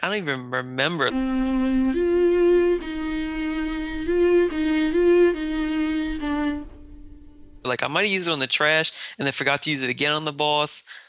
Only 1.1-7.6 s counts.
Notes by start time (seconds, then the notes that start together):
1.10 C4
1.94 F4
2.80 D#4
4.06 F4
4.51 D#4
4.92 F4
5.34 D#4
6.20 D4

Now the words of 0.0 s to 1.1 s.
I don't even remember.